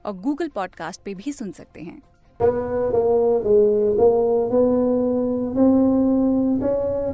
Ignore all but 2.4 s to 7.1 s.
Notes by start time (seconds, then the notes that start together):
2.40 B3
2.92 A#3
3.43 G#3
3.98 A#3
4.50 B3
5.55 C4
6.61 C#4